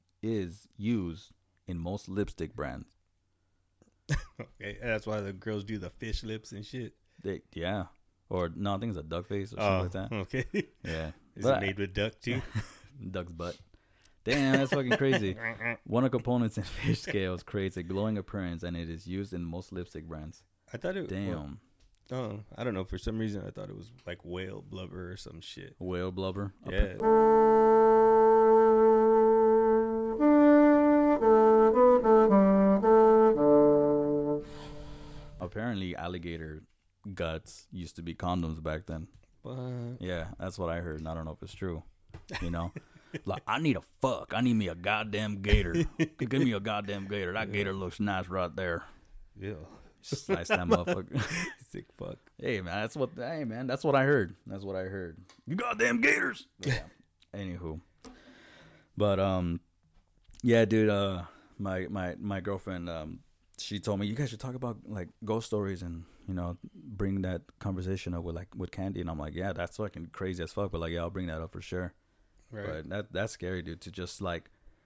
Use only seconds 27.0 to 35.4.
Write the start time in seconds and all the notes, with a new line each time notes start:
27.00 A3
30.17 D4
31.19 A3
31.72 B3
32.02 A3
32.28 G3
32.81 A3
33.33 D3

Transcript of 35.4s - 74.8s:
apparently alligator guts used to be condoms back then. But Yeah, that's what I heard, and I don't know if it's true. You know, like I need a fuck. I need me a goddamn gator. Give me a goddamn gator. That gator looks nice right there. yeah, Slice that motherfucker. sick fuck. hey man, that's what. Hey man, that's what I heard. That's what I heard. You goddamn gators. Yeah. Anywho, but um, yeah, dude. Uh, my my my girlfriend um, she told me you guys should talk about like ghost stories and you know bring that conversation up with like with Candy, and I'm like, yeah, that's fucking crazy as fuck. But like, yeah, I'll bring that up for sure. Right. But that that's scary, dude. To just like